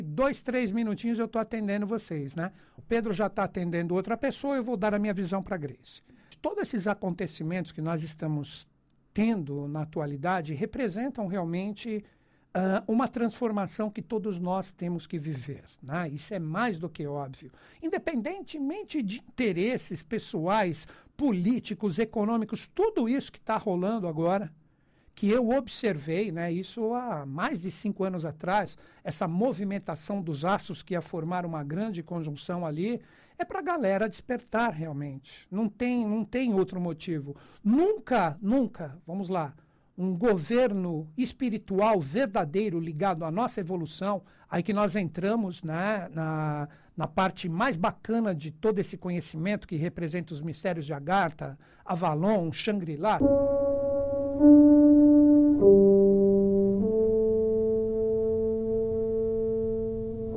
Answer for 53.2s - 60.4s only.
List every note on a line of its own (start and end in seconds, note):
53.20 54.38 C#4
54.38 55.58 D4
55.59 56.79 G3
56.79 60.36 A3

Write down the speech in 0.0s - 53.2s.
Dois, três minutinhos eu estou atendendo vocês, né? O Pedro já está atendendo outra pessoa, eu vou dar a minha visão para a Grace. Todos esses acontecimentos que nós estamos tendo na atualidade representam realmente ah, uma transformação que todos nós temos que viver. Né? Isso é mais do que óbvio. Independentemente de interesses pessoais, políticos, econômicos, tudo isso que está rolando agora, que eu observei, né, isso há mais de cinco anos atrás, essa movimentação dos astros que ia formar uma grande conjunção ali, é para a galera despertar realmente. Não tem, não tem outro motivo. Nunca, nunca, vamos lá, um governo espiritual verdadeiro ligado à nossa evolução, aí que nós entramos né, na, na parte mais bacana de todo esse conhecimento que representa os mistérios de Agartha, Avalon, Shangri-La,